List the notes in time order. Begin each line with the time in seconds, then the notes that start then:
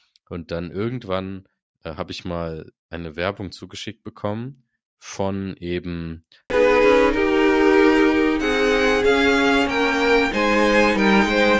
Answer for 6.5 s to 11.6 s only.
6.50 B3 D#4 G#4 B4
6.83 C#4
7.11 D#4 G4 A#4
8.39 C4 G#4 F#5
9.03 C#4 F5
9.66 A#3 A#4 G5
10.31 G#3 D#4 C5 G#5
10.95 G3 A#4 G5
11.25 G#3 C5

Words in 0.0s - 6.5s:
Und dann irgendwann äh, habe ich mal eine Werbung zugeschickt bekommen von eben